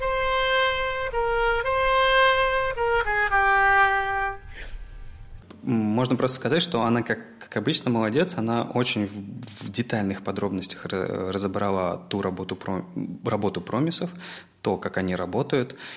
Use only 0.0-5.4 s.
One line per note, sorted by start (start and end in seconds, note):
0.00 1.10 C5
1.12 1.63 A#4
1.63 2.73 C5
2.76 3.03 A#4
3.05 3.30 G#4
3.30 4.40 G4